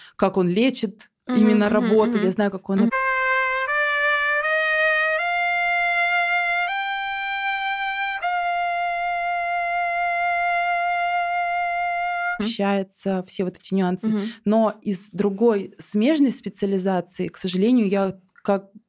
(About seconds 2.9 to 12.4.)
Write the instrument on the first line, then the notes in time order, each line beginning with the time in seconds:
trumpet
2.91 C5
3.67 D5
4.42 D#5
5.18 F5
6.67 G5
8.21 F5